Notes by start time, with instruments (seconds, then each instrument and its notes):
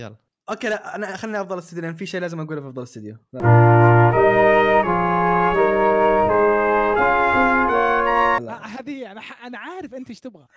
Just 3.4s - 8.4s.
3.40 tuba A#2, trombone D4, flute F4, trumpet A#4
4.11 tuba G3, trombone D#4, flute A#4, trumpet D#5
4.82 tuba F3, trombone F4, flute G#4, trumpet C#5
5.51 tuba G3, trombone D#4, flute A#4
6.25 tuba G#3, flute G#4, trumpet C5
6.95 tuba C#4, trombone F4, trumpet F5
7.33 tuba C4
7.67 tuba A#3, flute C#5, trumpet F#5
8.05 trumpet A#5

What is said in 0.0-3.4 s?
يلا. okay لا أنا خليني أفضل استديو لأن في شيء لازم أقوله في أفضل استديو لا